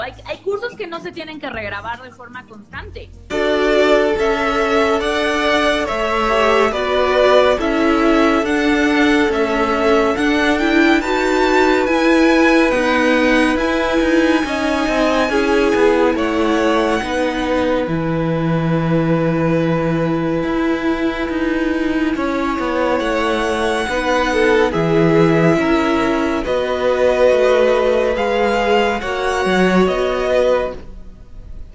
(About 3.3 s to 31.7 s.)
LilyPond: <<
  \new Staff \with { instrumentName = "violin" } { \time 4/4 \tempo 4 = 70 d''4 e''4 fis''4 e''4 | d''4 e''4 fis''4 e''4 | fis''8 g''8 a''4 gis''4 fis''4 | gis''2. fis''4~ |
fis''4 gis''2.~ | gis''2. fis''4~ | fis''4 e''2 dis''4~ | dis''4 f''4 fis''4 dis''4 | }
  \new Staff \with { instrumentName = "violin" } { \time 4/4 a'2 d''4 cis''4 | b'4 a'2.~ | a'4 b'2.~ | b'4 dis''4 gis'4 cis''4 |
b'1~ | b'2 cis''2 | b'8 a'8 gis'4 ais'4 b'4~ | b'2 cis''4. b'8 | }
  \new Staff \with { instrumentName = "viola" } { \time 4/4 fis'4 a'2~ a'8 g'8 | fis'4 e'4 d'4 a4 | d'8 e'8 fis'4 e'4 b4 | e'4 dis'4 e'2 |
dis'4 e'2.~ | e'1 | dis'4 e'2 fis'4~ | fis'4 gis'4 fis'2 | }
  \new Staff \with { instrumentName = "cello" } { \time 4/4 d'4 cis'4 d'4 a4 | b4 cis'4 d'4 cis'4 | d'4 dis'4 e'4 dis'4 | e'8 dis'8 cis'8 c'8 cis'8 b8 a4 |
b4 e2. | e'4 dis'4 cis'8 b8 a4 | b4 e4 cis'4 b4 | a4 gis4 ais8 fis8 b4 | }
>>